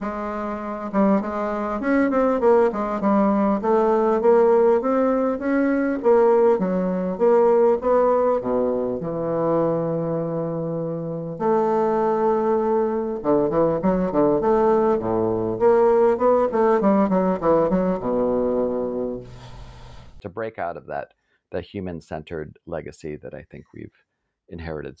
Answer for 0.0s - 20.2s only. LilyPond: \new Staff \with { instrumentName = "bassoon" } { \time 4/4 \tempo 4 = 100 gis4. g8 gis4 cis'8 c'8 | ais8 gis8 g4 a4 ais4 | c'4 cis'4 ais4 fis4 | ais4 b4 b,4 e4~ |
e2. a4~ | a2 d8 e8 fis8 d8 | a4 a,4 ais4 b8 a8 | g8 fis8 e8 fis8 b,2 | }